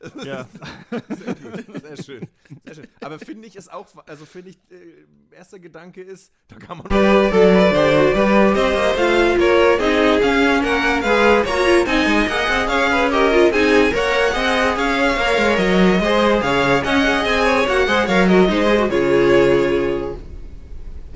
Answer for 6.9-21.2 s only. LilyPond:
<<
  \new Staff \with { instrumentName = "violin" } { \time 4/4 \tempo 4 = 145 d''1 | dis''4 f''4 cis''4 dis''4 | f''4 fis''4 f''4 ais''4 | gis''4 fis''4 f''4 dis''4 |
gis''4 fis''2 f''4~ | f''4 dis''2 f''4 | fis''4 gis''4 fis''4 f''8 dis''8~ | dis''4 cis''2. | }
  \new Staff \with { instrumentName = "violin" } { \time 4/4 b'4 a'8 b'8 c''4 b'4 | c''2 ais'4 gis'4~ | gis'4 ais'4 b'4 cis''4 | dis''2 cis''8 b'8 ais'4 |
gis'4 cis''4 dis''4 cis''4~ | cis''2 c''4 cis''4 | dis''4. cis''4 c''8 cis''8 ais'8 | c''4 gis'2. | }
  \new Staff \with { instrumentName = "viola" } { \time 4/4 g'4 a'4 g'8 fis'8 g'4~ | g'4 f'2 dis'4 | cis'2 gis'4 fis'8 f'8 | dis'4 gis'2 g'8 f'8 |
dis'4 ais'4 gis'2 | ais'2 gis'2 | cis'8 gis'4. fis'8 gis'8 ais'8 fis'8 | dis'8 gis'16 fis'16 f'2. | }
  \new Staff \with { instrumentName = "cello" } { \time 4/4 g4 fis4 d4 g4 | c'8 ais8 a4 ais4 c'4 | cis'4 ais4 gis4 ais4 | c'8 gis8 ais8 c'8 cis'2 |
c'4 ais4 c'4 cis'4 | ais8 gis8 fis4 gis4 cis4 | cis'4 c'4 ais8 gis8 fis4 | gis4 cis2. | }
>>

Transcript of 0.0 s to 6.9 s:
ja. Sehr schön. Sehr schön. Aber finde ich es auch, also finde ich, äh, erster Gedanke ist, da kann man